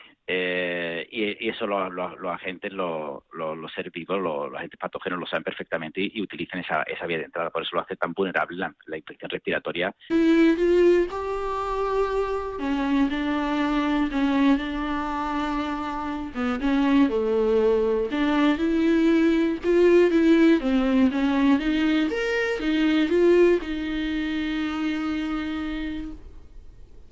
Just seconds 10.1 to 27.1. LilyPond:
\new Staff \with { instrumentName = "viola" } { \time 4/4 \tempo 4 = 120 e'4 f'4 g'2~ | g'4 cis'4 d'2 | cis'4 d'2.~ | d'8 b8 cis'4 a2 |
d'4 e'2 f'4 | e'4 c'4 cis'4 dis'4 | ais'4 dis'4 f'4 dis'4~ | dis'1 | }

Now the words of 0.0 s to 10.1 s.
eh, y, eso lo- lo- los agentes, los, los, seres vivos, los, agentes patógenos lo saben perfectamente y, utilizan esa, esa vía de entrada. Por eso lo hace tan vulnerable. La, la infección respiratoria